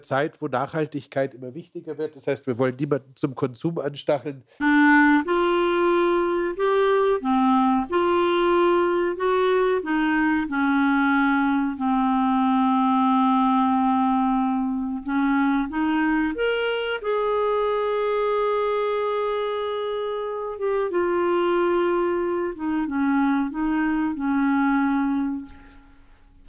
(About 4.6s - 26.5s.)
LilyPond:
\new Staff \with { instrumentName = "clarinet" } { \time 4/4 \tempo 4 = 92 d'4 f'2 g'4 | c'4 f'2 fis'4 | dis'4 cis'2 c'4~ | c'1 |
cis'4 dis'4 ais'4 gis'4~ | gis'1~ | gis'8 g'8 f'2~ f'8 dis'8 | cis'4 dis'4 cis'2 | }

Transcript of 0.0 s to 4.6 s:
Zeit, wo Nachhaltigkeit immer wichtiger wird. Das heißt, wir wollen niemanden zum Konsum anstacheln,